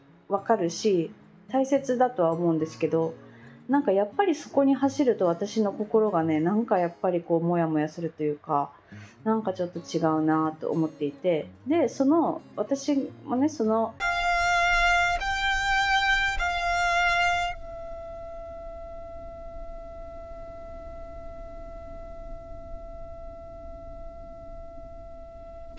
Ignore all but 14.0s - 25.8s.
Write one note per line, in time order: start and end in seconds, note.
14.00 15.18 F5
15.20 16.37 G5
16.39 17.53 F5
17.53 25.77 E5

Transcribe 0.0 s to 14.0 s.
わかるし大切だとは思うんですけどなんかやっぱりそこに走ると私の心がねなんかやっぱりこうモヤモヤするというかなんかちょっと違うなと思っていて。でその私もねその